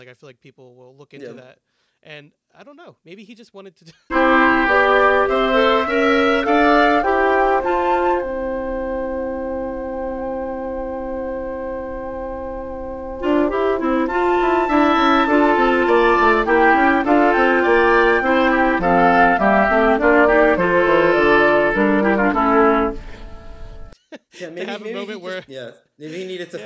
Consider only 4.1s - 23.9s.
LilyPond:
<<
  \new Staff \with { instrumentName = "flute" } { \time 4/4 \tempo 4 = 102 c''4 d''4 e''2 | f''4 g''4 a''4 g''4~ | g''1~ | g''1~ |
g''4 a''2.~ | a''4 g''4 f''8 g''4.~ | g''4 f''4 e''4 d''4 | c''4 d''4 ais'4 a'4 | }
  \new Staff \with { instrumentName = "oboe" } { \time 4/4 g'2 c''4 e''4 | d''4 c''2.~ | c''1~ | c''1~ |
c''2 e''4 a'4 | d''4 g'4 a'4 d''4 | c''8 g'8 a'4 g'4 f'8 g'8 | a'2~ a'8 g'16 f'16 e'4 | }
  \new Staff \with { instrumentName = "clarinet" } { \time 4/4 e'4 g'4. a'8 ais'4 | a'4 g'4 f'4 e'4~ | e'1~ | e'2.~ e'8 f'8 |
g'8 e'8 f'4 e'4 f'4~ | f'4 e'4 f'2 | e'4 c'4 ais8 c'8 d'8 dis'8 | f'2 d'8 e'16 d'16 cis'4 | }
  \new Staff \with { instrumentName = "bassoon" } { \time 4/4 c'4 b4 c'4 cis'4 | d'4 e'4 f'4 c'4~ | c'1~ | c'2.~ c'8 d'8 |
e'8 c'8 f'8 e'8 d'8 cis'8 d'8 c'8 | ais8 a8 ais8 cis'8 d'8 c'8 ais4 | c'4 f4 g8 a8 ais4 | f8 e8 d4 g4 a4 | }
>>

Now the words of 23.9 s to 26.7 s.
Yeah, to maybe, have a moment where just- yeah, maybe he needed to Yeah.